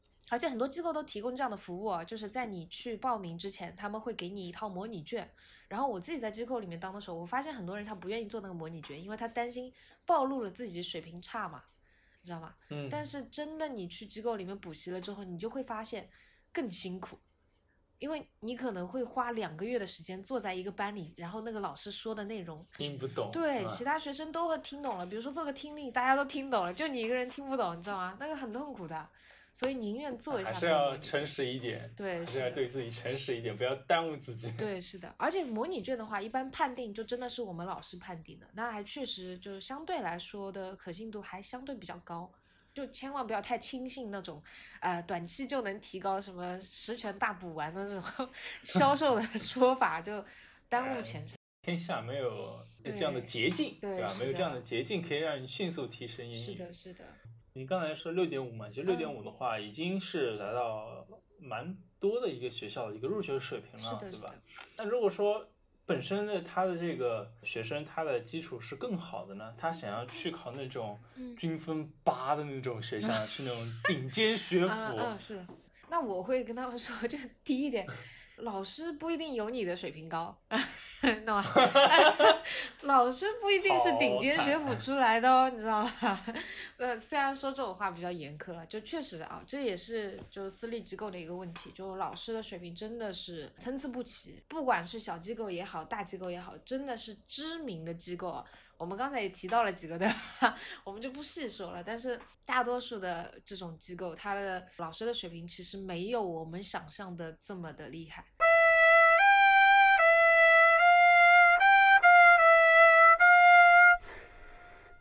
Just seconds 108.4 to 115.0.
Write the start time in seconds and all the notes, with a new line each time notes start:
108.40 E5
109.18 G5
109.98 E5
110.78 F5
111.59 G5
112.02 F5
112.37 E5
113.19 F5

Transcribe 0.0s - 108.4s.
而且很多机构都提供这样的服务啊，就是在你去报名之前，他们会给你一套模拟卷。然后我自己在机构里面当的时候，我发现很多人他不愿意做那个模拟卷，因为他担心暴露了自己水平差嘛，你知道吗？嗯，但是真的你去机构里面补习了之后，你就会发现更辛苦，因为你可能会花两个月的时间坐在一个班里，然后那个老师说的内容，听不懂。对其他学生都会听懂了。比如说做个听力，大家都听懂了，就你一个人听不懂，你知道吗？那个很痛苦的，所以宁愿做一下还是要诚实一点，对，还是要。对自己诚实一点，不要耽误自己。对，是的，而且模拟卷的话，一般判定就真的是我们老师判定的，那还确实就是相对来说的可信度还相对比较高，就千万不要太轻信那种，呃，短期就能提高什么十全大补丸的这种销售的说法，就耽误前程。天下没有对这样的捷径，吧？对吧没有这样的捷径可以让你迅速提升英语。是的，是的，你刚才说六点五嘛，其实六点五的话，已经是达到蛮多的一个学校的一个入学水平了，对吧？，那如果说本身的他的这个学生，他的基础是更好的呢？他想要去考那种嗯均分八的那种学校， 是那种顶尖学府。是。那我会跟他们说，就第一点，老师不一定有你的水平高，懂吗？老师不一定是顶尖学府出来的哦，你知道吧？呃，虽然说这种话比较严苛了，就确实啊，这也是就私立机构的一个问题，就老师的水平真的是参差不齐，不管是小机构也好，大机构也好，真的是知名的机构啊。我们刚才也提到了几个，对吧？我们就不细说了。但是大多数的这种机构，他的老师的水平其实没有我们想象的这么的厉害。